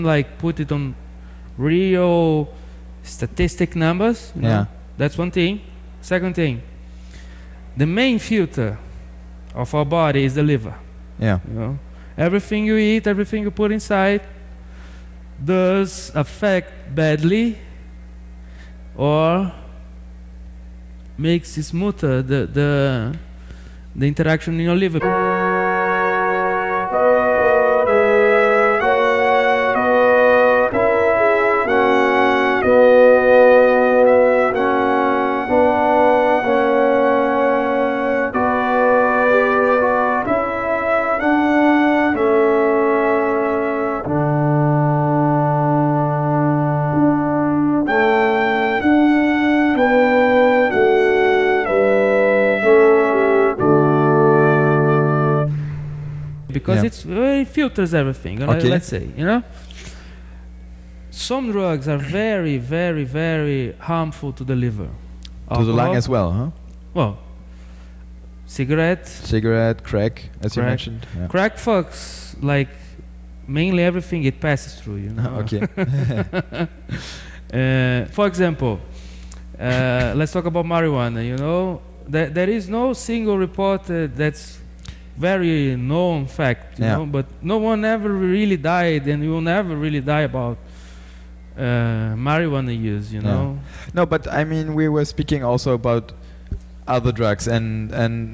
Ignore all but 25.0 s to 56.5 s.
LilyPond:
<<
  \new Staff \with { instrumentName = "trumpet" } { \time 4/4 \tempo 4 = 63 cis''2 dis''4 e''4 | fis''4 dis''4 e''4 fis''4 | dis''4. e''8 fis''2~ | fis''2 d''2 |
e''4 fis''4 e''2 | fis''1 | g''4 fis''4 g''4 fis''4 | e''2 d''2 | }
  \new Staff \with { instrumentName = "horn" } { \time 4/4 ais'2 b'2 | cis''4 b'4 ais'8 gis'8 fis'4~ | fis'2. b'4 | cis''2 b'2 |
a'1~ | a'1~ | a'2 b'4 fis'4 | b'4 a'8 g'8 fis'2 | }
  \new Staff \with { instrumentName = "trombone" } { \time 4/4 fis'2. gis'4 | fis'2 e'4 cis'4 | b2 cis'4 d'4 | cis'2 fis'4 g'8 fis'8 |
e'4 d'4 cis'2 | d'1 | a4 d'2.~ | d'4 cis'4 a2 | }
  \new Staff \with { instrumentName = "tuba" } { \time 4/4 fis2 b8 ais8 gis4 | ais4 b4 cis'4 ais4 | b2 ais4 b4 | ais2 b2 |
cis'4 d'4 a2 | d2. d'4 | cis'4 d'4 b4 a4 | g4 a4 d2 | }
>>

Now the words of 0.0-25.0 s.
like put it on real statistic numbers. you know. Yeah. That's one thing. Second thing, the main filter of our body is the liver. Yeah. You know, everything you eat, everything you put inside, does affect badly, or makes smoother the the the interaction in your liver